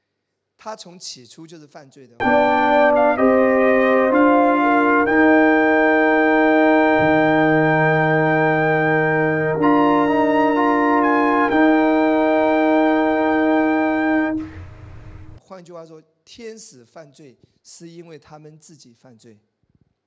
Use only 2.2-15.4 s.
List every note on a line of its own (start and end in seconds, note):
2.20 3.18 B3
2.20 3.17 D4
2.20 3.18 D5
2.20 2.91 G5
2.95 3.17 F5
3.17 4.10 C4
3.17 4.11 G4
3.17 4.61 C5
3.17 4.12 D#5
4.10 5.05 D4
4.10 5.06 F4
4.10 5.06 F5
4.62 14.38 A#4
5.06 6.97 D#4
5.06 9.59 D#4
5.06 9.58 G5
6.99 9.57 D#3
9.57 11.47 D4
9.57 10.08 F4
9.57 11.02 A#5
10.08 10.55 D#4
10.55 11.50 F4
11.02 11.50 G#5
11.50 14.36 D#4
11.50 14.35 G5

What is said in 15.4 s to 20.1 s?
换句话说，天使犯罪是因为他们自己犯罪，